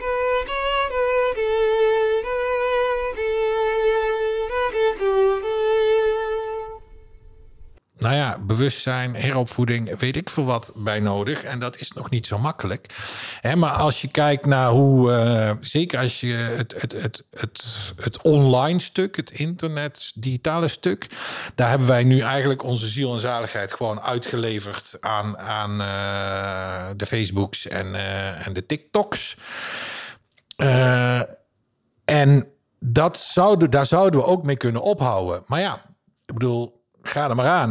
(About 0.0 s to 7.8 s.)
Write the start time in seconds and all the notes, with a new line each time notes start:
0.00 B4
0.47 C#5
0.90 B4
1.35 A4
2.23 B4
3.16 A4
4.49 B4
4.73 A4
4.99 G4
5.42 A4